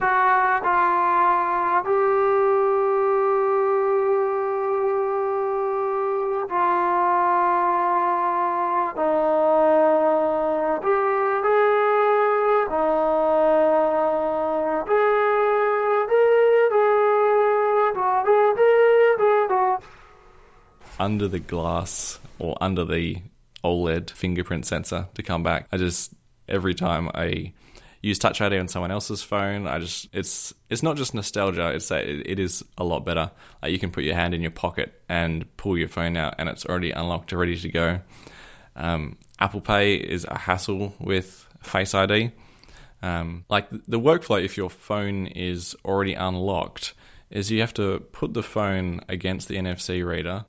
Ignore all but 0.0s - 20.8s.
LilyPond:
\new Staff \with { instrumentName = "trombone" } { \time 4/4 \tempo 4 = 97 fis'4 f'2 g'4~ | g'1~ | g'2~ g'8 f'4.~ | f'2~ f'8 dis'4.~ |
dis'4. g'4 gis'4.~ | gis'8 dis'2.~ dis'8 | gis'2 ais'4 gis'4~ | gis'4 fis'8 gis'8 ais'4 gis'8 fis'8 | }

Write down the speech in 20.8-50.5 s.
under the glass or under the OLED fingerprint sensor to come back. I just every time I use Touch ID on someone else's phone, I just it's it's not just nostalgia. It's it, it is a lot better. Like you can put your hand in your pocket and pull your phone out, and it's already unlocked, ready to go. Um, Apple Pay is a hassle with Face ID. Um, like the workflow, if your phone is already unlocked, is you have to put the phone against the NFC reader.